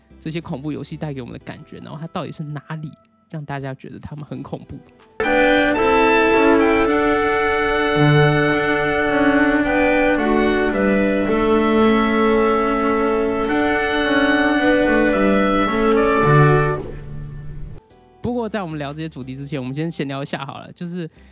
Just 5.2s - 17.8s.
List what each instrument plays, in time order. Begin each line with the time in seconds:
5.20 double bass B3, cello D4, clarinet B4, oboe G5
5.73 double bass C4, cello E4, clarinet A4, oboe A5
6.33 double bass C#4
6.60 oboe G5
6.86 cello D4, double bass D4, oboe F#5
7.95 double bass D3
8.53 double bass D4
9.09 double bass C#4
9.63 double bass B3, clarinet B4, oboe G5
10.17 double bass A3, clarinet F#4, oboe F#5
10.71 double bass G3, clarinet B4, oboe E5
11.27 double bass A3, clarinet A4
11.83 cello C#4
13.48 cello D4, double bass D4, oboe F#5
14.04 double bass C#4
14.58 double bass B3, clarinet B4
14.87 double bass A3
15.12 double bass G3, oboe E5
15.66 double bass A3, cello C#4, clarinet A4
15.95 oboe D5
16.22 double bass D3, cello F#4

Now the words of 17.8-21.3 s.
不过在我们聊这些主题之前，我们先闲聊一下好了，就是